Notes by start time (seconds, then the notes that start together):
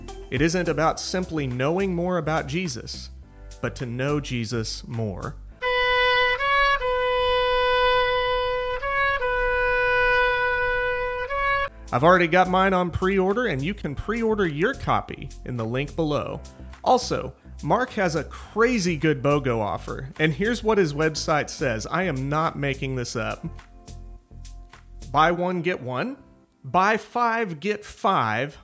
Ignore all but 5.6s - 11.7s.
5.62 B4
6.38 C#5
6.80 B4
8.81 C#5
9.20 B4
11.28 C#5